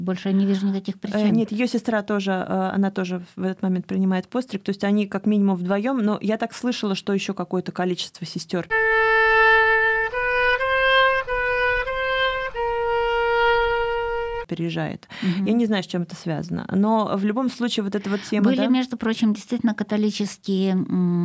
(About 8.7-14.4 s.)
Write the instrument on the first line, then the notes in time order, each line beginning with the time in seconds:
oboe
8.70 A4
10.12 B4
10.59 C5
11.27 B4
11.85 C5
12.54 A#4